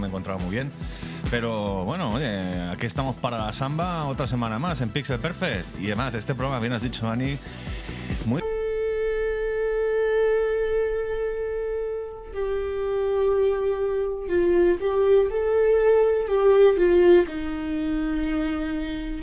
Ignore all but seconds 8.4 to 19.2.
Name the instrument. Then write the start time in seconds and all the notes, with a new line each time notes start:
viola
8.40 A4
12.33 G4
14.28 F4
14.80 G4
15.30 A4
16.28 G4
16.77 F4
17.27 D#4